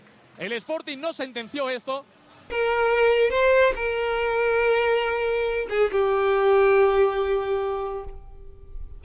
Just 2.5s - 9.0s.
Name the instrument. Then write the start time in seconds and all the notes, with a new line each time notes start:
violin
2.50 A#4
3.30 C5
3.75 A#4
5.69 G#4
5.91 G4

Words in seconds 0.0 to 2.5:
El Sporting no sentenció esto.